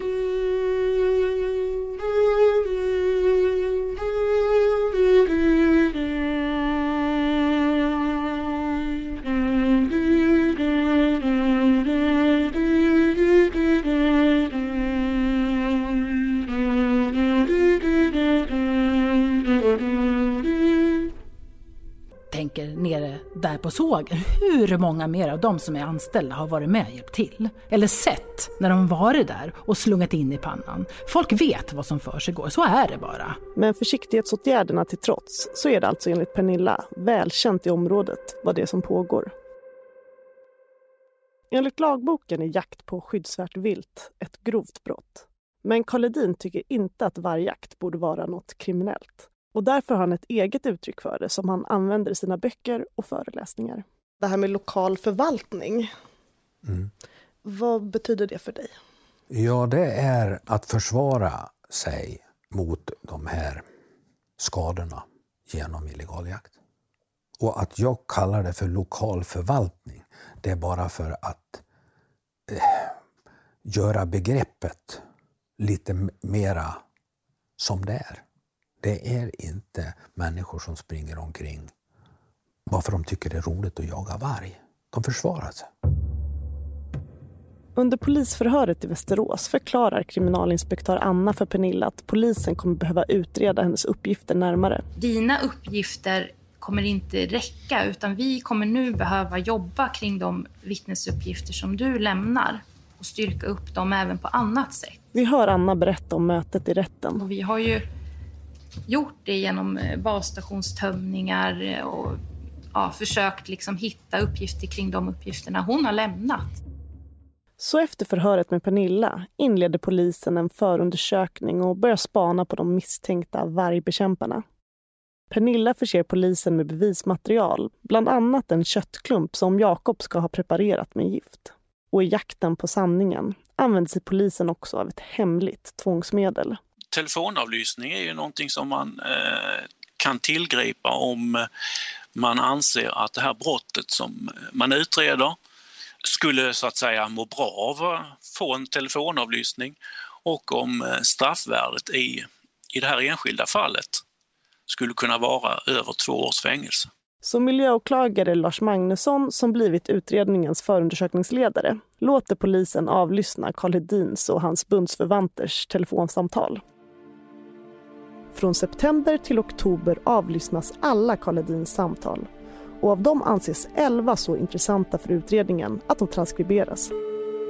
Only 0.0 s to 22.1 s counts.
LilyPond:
\new Staff \with { instrumentName = "viola" } { \time 4/4 \tempo 4 = 91 fis'2. gis'4 | fis'2 gis'4. fis'8 | e'4 d'2.~ | d'2 c'4 e'4 |
d'4 c'4 d'4 e'4 | f'8 e'8 d'4 c'2~ | c'4 b4 c'8 f'8 e'8 d'8 | c'4. b16 a16 b4 e'4 | }